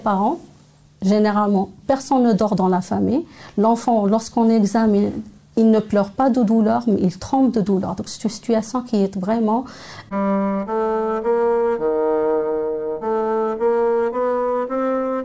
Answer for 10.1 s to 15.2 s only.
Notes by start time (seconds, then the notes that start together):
10.10 G3
10.66 A3
11.23 A#3
11.78 D#3
13.00 A3
13.59 A#3
14.11 B3
14.68 C4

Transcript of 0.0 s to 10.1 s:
parents, généralement, personne ne dort dans la famille. L'enfant, lorsqu'on examine, il ne pleure pas de douleur, mais il tremble de douleur. Donc c'est une situation qui est vraiment,